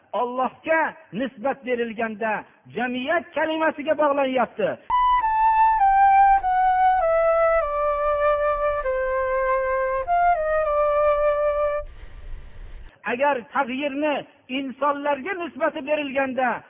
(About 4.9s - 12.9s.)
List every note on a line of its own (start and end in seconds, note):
4.90 5.20 B5
5.21 5.78 A5
5.78 6.39 G5
6.41 7.00 F#5
7.00 7.61 E5
7.61 8.82 D5
8.83 10.05 C5
10.05 10.34 F5
10.34 10.64 D#5
10.64 11.85 D5